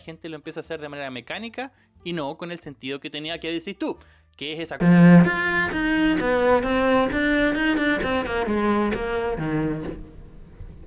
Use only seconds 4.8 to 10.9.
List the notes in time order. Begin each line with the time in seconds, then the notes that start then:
4.80 F3
5.24 F4
5.71 D#4
6.20 B3
6.63 C4
7.12 D4
7.54 D#4
7.77 D4
8.02 C4
8.26 A#3
8.46 G#3
8.94 A#3
9.37 D#3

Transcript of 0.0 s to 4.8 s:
gente lo empieza a hacer de manera mecánica y no con el sentido que tenía que decir tú que es esa